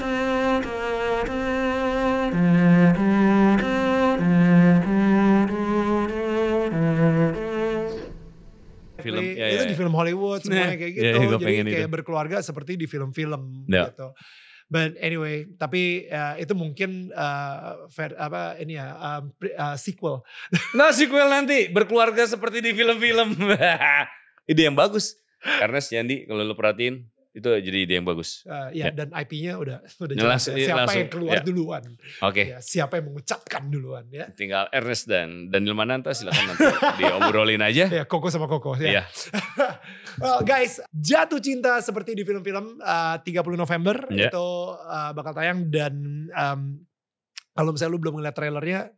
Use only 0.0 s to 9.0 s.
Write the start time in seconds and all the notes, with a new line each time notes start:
0.00 C4
0.64 A#3
1.26 C4
2.32 F3
2.96 G3
3.61 C4
4.18 F3
4.85 G3
5.48 G#3
6.09 A3
6.71 E3
7.34 A3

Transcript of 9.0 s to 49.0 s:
di film-film. Ya, itu ya, di ya. film Hollywood semuanya kayak Ya, gitu. ya, gua Jadi kayak itu. berkeluarga seperti di film-film Ya. gitu. But anyway, tapi uh, itu mungkin uh, ver- apa ini ya pre- uh, sequel. Nah sequel nanti berkeluarga seperti di film-film. ide yang bagus. Karena si Andi kalau lo perhatiin itu jadi ide yang bagus. Uh, ya, Ya. dan IP-nya udah udah Jelas, ya. iya, siapa langsung, yang keluar ya. duluan. Oke. Ya, siapa yang mengucapkan duluan ya. Tinggal Ernest dan Daniel Mananta silakan nanti diobrolin aja. Ya, Koko sama Koko ya. Iya. well, guys, jatuh cinta seperti di film-film uh, 30 November Ya. itu uh, bakal tayang dan um, kalau misalnya lu belum ngeliat trailernya,